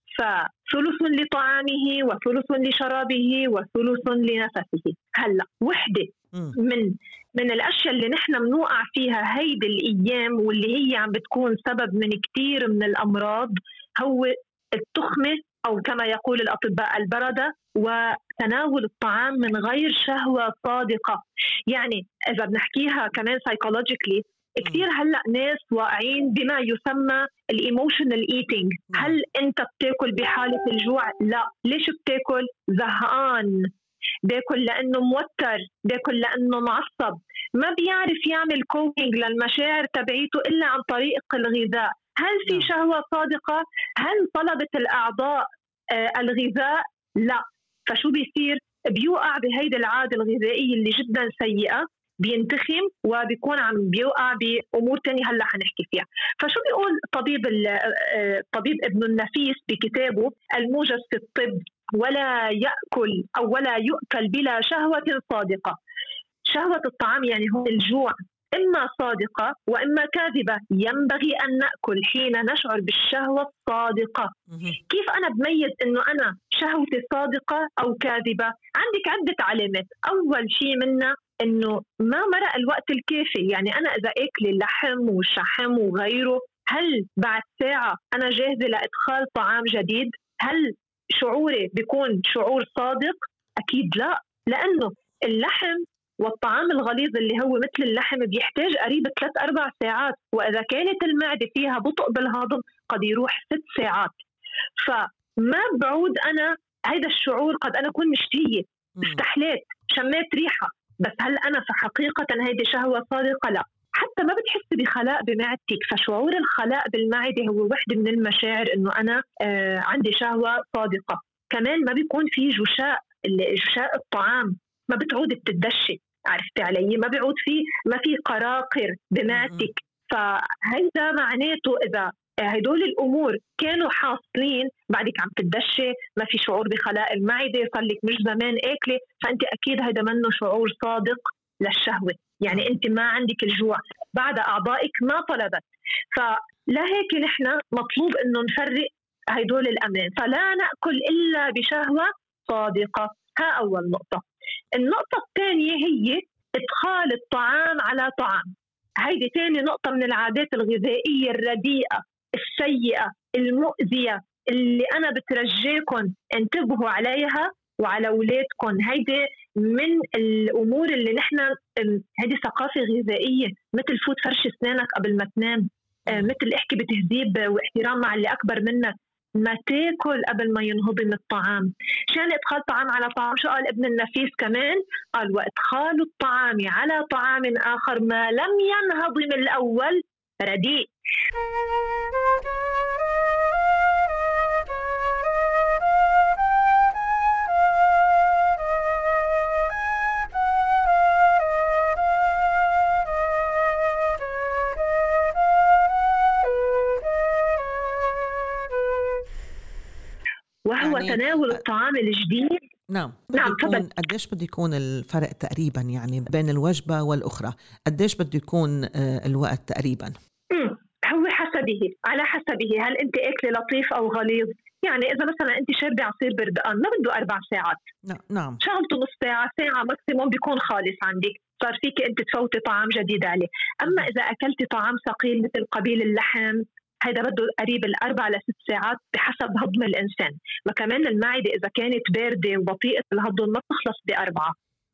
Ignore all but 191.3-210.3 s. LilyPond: \new Staff \with { instrumentName = "flute" } { \time 4/4 \tempo 4 = 107 ais'4. c''8 cis''4 dis''4 | f''4 dis''4 cis''4 dis''4 | f''4 g''4 gis''4 f''4~ | f''4 dis''2 gis''4 |
fis''4 f''4 dis''4 f''4~ | f''4 dis''2 cis''4 | dis''4 f''4 fis''4 b'4 | dis''4 cis''2 b'4 | }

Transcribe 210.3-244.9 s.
وهو يعني تناول الطعام الجديد. نعم. نعم يكون قديش بده يكون الفرق تقريبا يعني بين الوجبة والأخرى؟ قديش بده يكون آه، الوقت تقريبا؟ هو حسبه على حسبه. هل أنت أكلة لطيف أو غليظ؟ يعني إذا مثلا أنت شاربه عصير بردقان ما بده أربع ساعات. نعم. شغلته نص ساعة ساعة ماكسيموم بيكون خالص عندك. صار فيك أنت تفوتي طعام جديد عليه. أما إذا أكلتي طعام ثقيل مثل قبيل اللحم هذا بده قريب الأربع لست ساعات بحسب هضم الإنسان. ما كمان المعدة إذا كانت باردة وبطيئة الهضم ما بتخلص بأربعة.